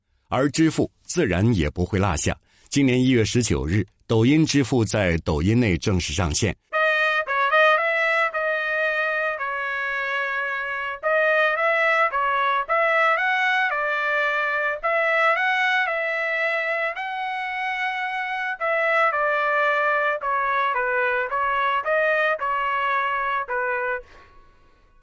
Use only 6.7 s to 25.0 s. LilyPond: \new Staff \with { instrumentName = "trumpet" } { \time 4/4 \tempo 4 = 111 dis''4 cis''8 dis''8 e''4 dis''4~ | dis''4 cis''2. | dis''4 e''4 cis''4 e''4 | fis''4 d''2 e''4 |
fis''4 e''2 fis''4~ | fis''2 e''4 d''4~ | d''4 cis''4 b'4 cis''4 | dis''4 cis''2 b'4 | }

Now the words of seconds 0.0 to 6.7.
而支付自然也不会落下。今年一月十九日，抖音支付在抖音内正式上线。